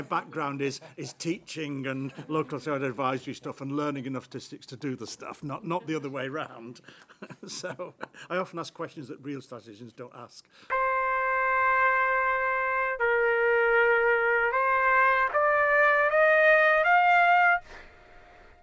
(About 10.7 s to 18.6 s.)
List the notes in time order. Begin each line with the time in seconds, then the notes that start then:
10.70 C5
12.99 A#4
14.52 C5
15.33 D5
16.10 D#5
16.84 F5